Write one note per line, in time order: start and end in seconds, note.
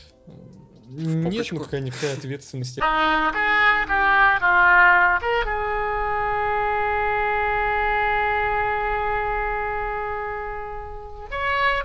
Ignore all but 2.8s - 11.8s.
2.80 3.32 D#4
3.33 3.86 G#4
3.88 4.40 G4
4.40 5.20 F4
5.21 5.45 A#4
5.45 11.29 G#4
11.31 11.84 C#5